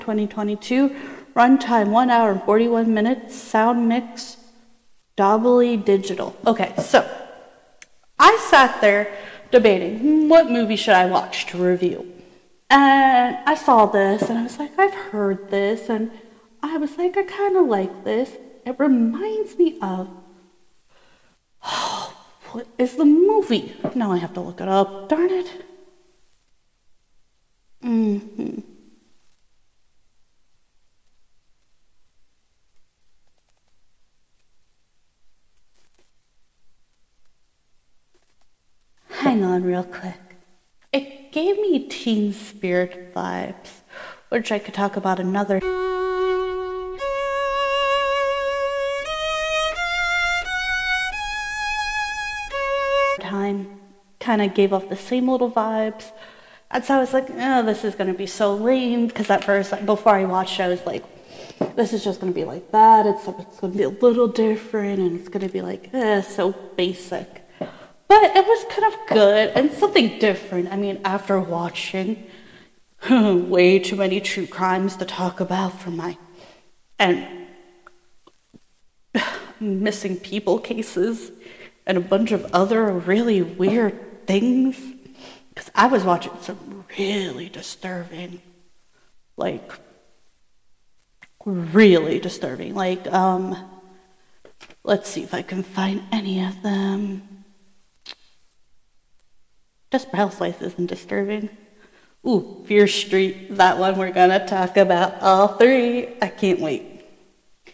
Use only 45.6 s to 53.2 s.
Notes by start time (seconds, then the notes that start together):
45.61 F#4
46.98 C#5
49.05 D#5
49.75 F5
50.44 F#5
51.12 G#5
52.50 C#5